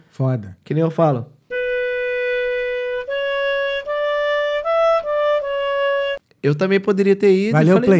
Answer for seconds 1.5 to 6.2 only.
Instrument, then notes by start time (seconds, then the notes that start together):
clarinet
1.50 B4
3.07 C#5
3.85 D5
4.63 E5
5.03 D5
5.41 C#5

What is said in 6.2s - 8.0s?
Eu também poderia ter ido Valeu, e falei, Play.